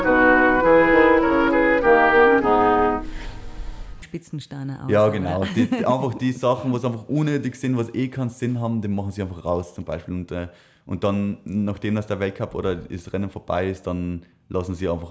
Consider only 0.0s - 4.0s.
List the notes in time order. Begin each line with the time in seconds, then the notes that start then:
0.00 B2 D#4 F#4 B4
0.60 E3 E4 G#4
0.91 D#3
1.20 C#3 A#4 C#5
1.51 G#4 B4
1.81 D#3 A#3 G4 A#4
2.13 B3
2.26 C#4
2.39 G#2 B3 D#4 G#4